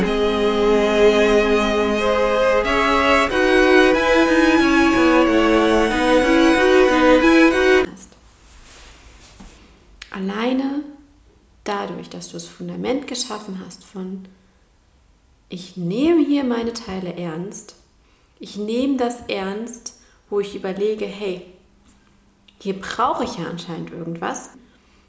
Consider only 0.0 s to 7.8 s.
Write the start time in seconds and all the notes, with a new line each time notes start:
0.00 G#3 C4 G#4 D#5
1.99 G#4 C5
2.64 C#4 C#5 E5
3.29 D#4 F#4 B4 F#5
3.94 E4 G#5
4.27 D#4
4.59 C#4 C#5
4.96 B3
5.26 A3 F#5
5.89 B3 D#4 B4
6.22 C#4 E4
6.55 D#4 F#4
6.88 B3 D#4
7.21 E4 G#5
7.50 D#4 F#4 F#5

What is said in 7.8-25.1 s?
hast. Alleine dadurch, dass du das Fundament geschaffen hast von, ich nehme hier meine Teile ernst, ich nehme das ernst, wo ich überlege, hey, hier brauche ich ja anscheinend irgendwas.